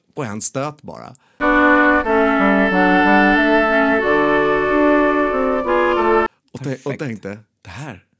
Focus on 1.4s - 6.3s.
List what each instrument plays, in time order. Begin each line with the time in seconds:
1.40 bassoon B3, clarinet D4, oboe F#4, flute D5
2.03 bassoon A3, clarinet C#4, oboe A4, flute E5
2.38 bassoon G3
2.70 bassoon F#3, clarinet D4, flute F#5
3.04 bassoon G3
3.36 bassoon A3, flute E5
3.68 clarinet C#4
3.98 bassoon D3, clarinet F#4, flute D5
4.68 bassoon D4
5.31 bassoon C4
5.63 bassoon B3, clarinet F4, oboe G#4
5.95 bassoon A3, oboe A4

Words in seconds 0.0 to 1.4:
på en stöt bara.